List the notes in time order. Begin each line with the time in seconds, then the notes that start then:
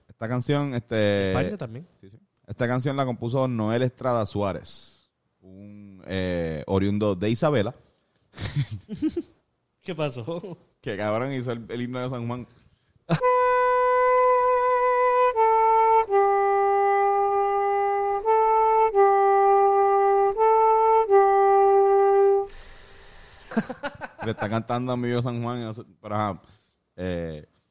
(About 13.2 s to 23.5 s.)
13.20 B4
15.33 A4
16.07 G4
18.23 A4
18.90 G4
20.35 A4
21.05 G4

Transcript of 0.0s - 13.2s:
Esta canción, este... España también. Sí, sí. Esta canción la compuso Noel Estrada Suárez, un eh, oriundo de Isabela, ¿Qué pasó? que cabrón hizo el, el himno de San Juan.